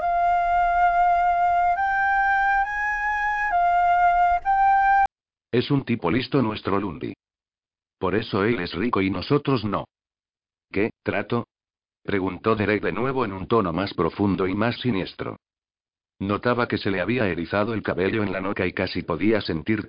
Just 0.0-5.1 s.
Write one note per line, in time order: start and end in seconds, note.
0.00 1.75 F5
1.75 2.64 G5
2.64 3.51 G#5
3.51 4.39 F5
4.44 5.06 G5